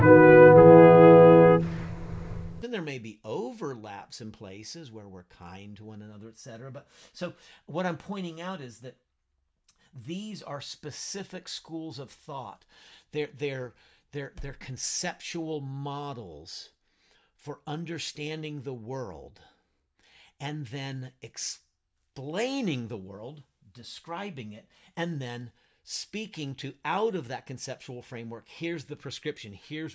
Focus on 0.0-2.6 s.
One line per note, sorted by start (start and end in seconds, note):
0.00 0.53 D#3
0.00 1.59 B3
0.00 0.54 F#4
0.00 0.54 B4
0.53 1.60 E3
0.53 1.60 E4
0.53 1.62 G#4